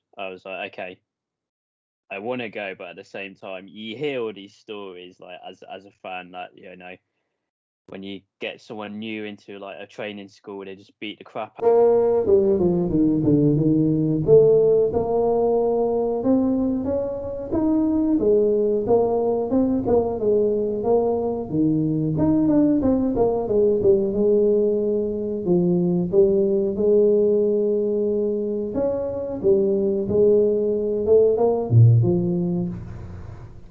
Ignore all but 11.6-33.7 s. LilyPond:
\new Staff \with { instrumentName = "tuba" } { \time 4/4 \tempo 4 = 91 ais4 g8 f8 dis8 d8 dis4 | a4 ais2 c'4 | cis'4 dis'4 gis4 ais4 | c'8 ais8 gis4 ais4 dis4 |
dis'8 d'8 c'8 ais8 gis8 g8 gis4~ | gis4 f4 g4 gis4~ | gis2 cis'4 g4 | gis4. a8 ais8 ais,8 f4 | }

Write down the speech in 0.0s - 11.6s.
I was like, okay, I want to go, but at the same time, you hear all these stories like as as a fan that you know when you get someone new into like a training school, they just beat the crap